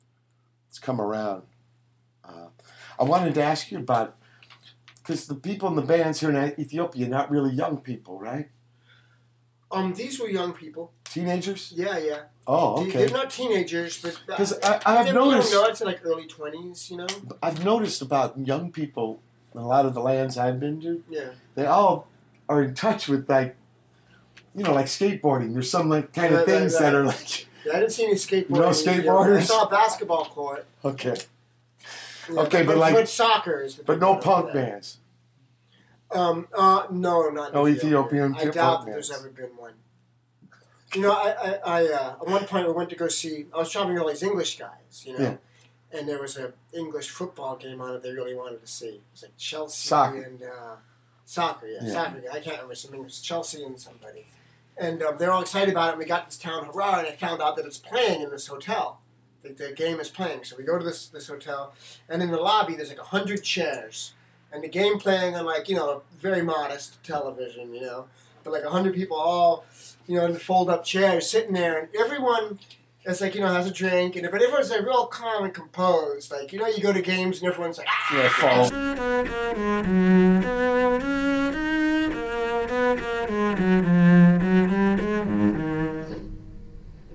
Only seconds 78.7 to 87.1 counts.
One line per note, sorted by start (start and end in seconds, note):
78.70 78.96 C#4
78.96 79.25 B3
79.27 79.55 A#3
79.55 79.84 G#3
79.85 80.42 F#3
80.43 81.00 B3
81.01 81.53 C#4
81.53 82.10 D#4
82.13 82.69 A#3
82.69 82.97 B3
82.99 83.28 A#3
83.28 83.56 G#3
83.58 83.83 F#3
83.83 84.40 F3
84.41 84.68 F#3
84.68 84.97 G3
85.00 85.26 G#3
85.26 85.54 G#2
85.54 86.11 D#3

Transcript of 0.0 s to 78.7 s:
It's come around. Uh, I wanted to ask you about because the people in the bands here in Ethiopia are not really young people, right? Um, these were young people. Teenagers. Yeah, yeah. Oh, okay. They're not teenagers, but because I- I've noticed- young, it's like early twenties. You know. I've noticed about young people in a lot of the lands I've been to. Yeah. They all are in touch with like, you know, like skateboarding. or some like kind of things that right. are like, Yeah, I didn't see any skateboarders. No skateboarders? I saw a basketball court. okay, Yeah, Okay, but like- but soccer is. but no punk bands. Um. Uh. No, not No Ethiopia. Ethiopian I doubt that there's ever been one. You know, I, I, I uh, at one point we went to go see. I was with all these English guys, you know, Yeah. and there was an English football game on it. They really wanted to see. It was like Chelsea Soccer. and uh, soccer. Yeah, Yeah. soccer. I can't remember some English Chelsea and somebody, and um, they're all excited about it. And we got to this town, Harar! And I found out that it's playing in this hotel. The, the game is playing, so we go to this this hotel, and in the lobby there's like a hundred chairs, and the game playing on like you know very modest television, you know, but like a hundred people all, you know, in the fold up chairs sitting there, and everyone It's like you know has a drink, and but everyone's like real calm and composed. Like you know, you go to games and everyone's like ah, Yeah, foaming.